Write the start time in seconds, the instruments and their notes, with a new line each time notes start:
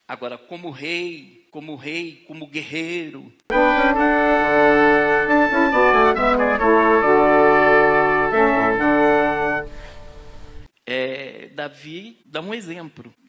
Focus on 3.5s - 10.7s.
3.50 bassoon B3, saxophone D4, oboe B4, trumpet G5
3.75 bassoon C#4
3.94 bassoon D4, oboe A4, trumpet F#5
4.40 bassoon D3
5.26 bassoon D4, trumpet A5
5.49 bassoon C#4, saxophone E4
5.71 bassoon B3, saxophone F#4, oboe D5
5.92 bassoon A3, trumpet G#5
6.04 trumpet F#5
6.15 bassoon G#3, saxophone B3, oboe E5, trumpet E5
6.38 oboe G#4, trumpet D5
6.58 bassoon A3, saxophone E4, oboe A4, trumpet C#5
7.01 bassoon D3, saxophone F#4, trumpet D5
8.31 bassoon A3, saxophone C#4, trumpet E5
8.55 bassoon A2
8.77 bassoon D3, saxophone D4, trumpet F#5